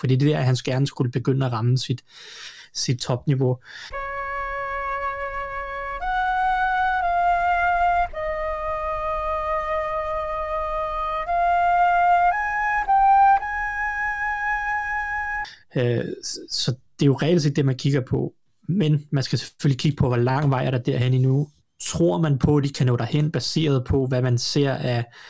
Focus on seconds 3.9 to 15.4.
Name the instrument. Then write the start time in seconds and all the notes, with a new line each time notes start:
flute
3.92 C#5
6.00 F#5
7.01 F5
8.12 D#5
11.26 F5
12.31 G#5
12.86 G5
13.39 G#5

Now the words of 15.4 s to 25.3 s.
Øh, så det er jo reelt set det, man kigger på. Men man skal selvfølgelig kigge på, hvor lang vej er der derhen endnu. Tror man på, at de kan nå derhen, baseret på, hvad man ser af,